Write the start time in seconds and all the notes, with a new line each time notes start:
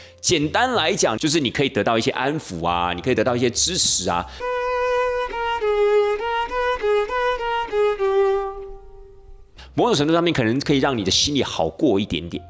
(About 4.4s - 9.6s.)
4.40 B4
5.31 A#4
5.61 G#4
6.19 A#4
6.49 B4
6.81 G#4
7.08 B4
7.38 A#4
7.71 G#4
7.98 G4